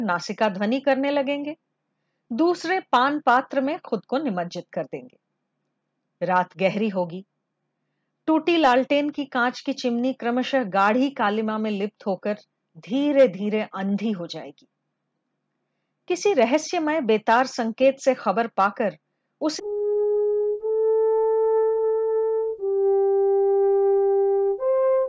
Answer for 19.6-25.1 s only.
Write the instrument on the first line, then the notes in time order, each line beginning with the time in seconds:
horn
19.60 G#4
20.60 A4
22.59 G4
24.59 C5